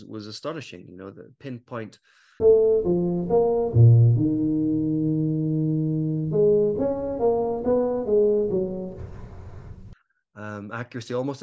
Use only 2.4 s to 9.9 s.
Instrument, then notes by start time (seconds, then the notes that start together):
tuba
2.40 A3
2.84 F3
3.29 A#3
3.73 A#2
4.15 D#3
6.31 G#3
6.78 C#4
7.19 A#3
7.64 B3
8.05 G#3
8.50 F#3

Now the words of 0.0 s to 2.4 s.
was astonishing. You know, the pinpoint